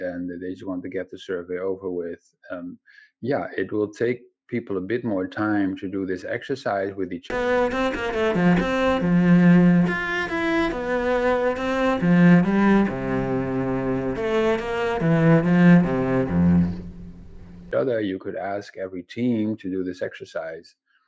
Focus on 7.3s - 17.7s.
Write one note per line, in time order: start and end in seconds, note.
7.30 7.71 B3
7.71 7.93 C4
7.94 8.13 A#3
8.13 8.35 A3
8.35 8.56 F3
8.59 9.00 C4
9.00 9.86 F3
9.87 10.29 F4
10.29 10.71 E4
10.71 11.56 B3
11.56 11.99 C4
12.01 12.44 F3
12.44 12.86 G3
12.88 14.16 C3
14.16 14.59 A3
14.59 15.00 A#3
15.00 15.43 E3
15.44 15.84 F3
15.84 16.26 C3
16.29 16.71 F2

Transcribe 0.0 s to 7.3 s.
and they just want to get the survey over with. Um, yeah, it will take people a bit more time to do this exercise with each